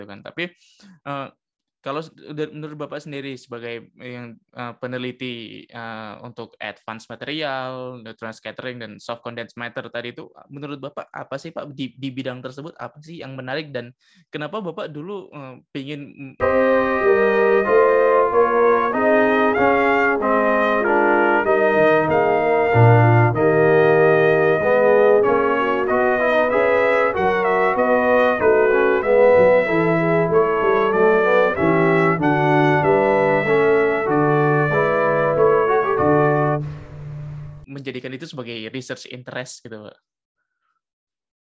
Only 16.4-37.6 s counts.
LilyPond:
<<
  \new Staff \with { instrumentName = "trumpet" } { \time 4/4 \tempo 4 = 95 dis''2. cis''4 | dis''4 f''4 dis''4 ais'4 | dis''4 f''2 dis''4~ | dis''2 cis''4 dis''4 |
e''4 fis''8 e''8 dis''4 b'4 | e''2 cis''4 d''4 | e''4 fis''4 e''2 | d''2 cis''4 d''4 | }
  \new Staff \with { instrumentName = "horn" } { \time 4/4 c''4 ais'4 c''4 ais'4 | gis'2. f'4 | ais'4 gis'8 ais'4 f'8 g'4~ | g'4 gis'4. fis'4 b'8~ |
b'4 ais'4 b'4 fis'4 | b'4 a'8 gis'8 a'2 | g'4 fis'4 b'4 a'4~ | a'4 b'4. a'4. | }
  \new Staff \with { instrumentName = "trombone" } { \time 4/4 g'2 f'2 | dis'4 cis'4 c'4 d'4 | dis'2 d'4 ais4~ | ais4 b4 cis'4 fis'8 e'16 dis'16 |
gis'4 fis'2 dis'8 cis'8 | b4 e'2 a8 b8 | cis'4 d'2 cis'4 | fis'4 e'4. fis'16 g'16 fis'4 | }
  \new Staff \with { instrumentName = "tuba" } { \time 4/4 c'4 g4 a4 ais4 | c'4 cis'4 gis2 | g8 dis8 ais4 ais,4 dis4~ | dis4 gis4 ais4 b4 |
cis'4 fis4 b4 a4 | gis8 fis8 e4 a8 g8 fis4 | e4 d4 g4 a4 | d4 gis4 a4 d4 | }
>>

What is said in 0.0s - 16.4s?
kan tapi uh, kalau menurut Bapak sendiri sebagai yang uh, peneliti uh, untuk advance material, neutron scattering dan soft condensed matter tadi itu menurut Bapak apa sih Pak di, di bidang tersebut apa sih yang menarik dan kenapa Bapak dulu uh, ingin